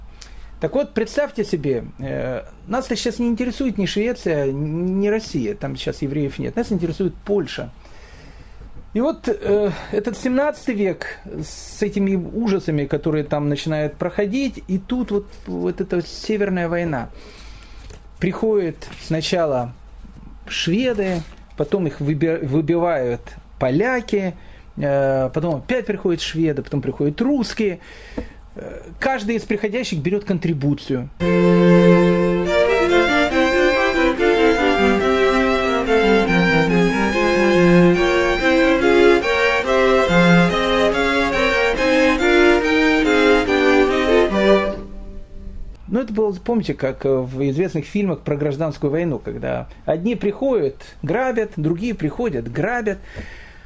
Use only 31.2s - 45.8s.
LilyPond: <<
  \new Staff \with { instrumentName = "violin" } { \time 4/4 \tempo 4 = 142 c''2. d''8 e''8 | f''4 g''2 f''4~ | f''4 e''2 f''4 | g''4 gis''2. |
g''2 f''4 g''4 | e''4 f''4 dis''4 f''4 | g''4 gis''4 f''4 g''4 | f''4 g''4 dis''4 d''4 | }
  \new Staff \with { instrumentName = "violin" } { \time 4/4 a'2. ais'4 | c''8 d''8 c''4. b'8 a'4 | g'2. a'4 | ais'4 gis'8 ais'8 c''2 |
cis''4 c''4 gis'4 cis''4 | c''2 dis''4 cis''4~ | cis''4 c''4 ais'2 | gis'4 g'4. a'8 b'4 | }
  \new Staff \with { instrumentName = "viola" } { \time 4/4 f'2.~ f'8 g'16 f'16~ | f'8 d'8 e'8 f'8 g'8 e'8 f'8 e'8 | d'8 b8 c'2.~ | c'2 f'2~ |
f'4 e'4 f'4 ais'4 | g'4 gis'2. | ais'4 dis'4 f'4 dis'4~ | dis'4 d'4 dis'8 f'8 g'4 | }
  \new Staff \with { instrumentName = "cello" } { \time 4/4 f2. ais4 | a8 ais8 c'8 d'8 e'8 c'8 d'8 c'8 | b8 g8 c'4. ais8 a8 g8 | f8 e8 f8 g8 gis8 g8 f4 |
ais4 c'8 cis'4. ais4 | c'4 f4 c'4 cis'4 | c'8 ais8 c'4 d'4 dis'4 | c'4 b4 c'4 g4 | }
>>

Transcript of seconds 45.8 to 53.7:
Ну, это было, помните, как в известных фильмах про гражданскую войну, когда одни приходят, грабят, другие приходят, грабят.